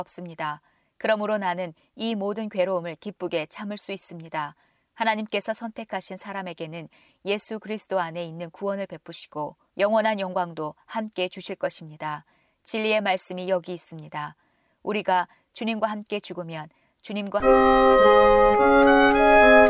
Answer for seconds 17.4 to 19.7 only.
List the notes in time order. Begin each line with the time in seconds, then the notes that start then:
17.40 C4 G4 C5 D#5
17.98 G#3 G#4
18.56 C#4 C#5 F5
18.85 F#5
19.13 D#5 G#5
19.40 C4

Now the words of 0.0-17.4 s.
없습니다. 그러므로 나는 이 모든 괴로움을 기쁘게 참을 수 있습니다. 하나님께서 선택하신 사람에게는 예수 그리스도 안에 있는 구원을 베푸시고 영원한 영광도 함께 주실 것입니다. 진리의 말씀이 여기 있습니다. 우리가 주님과 함께 죽으면 주님과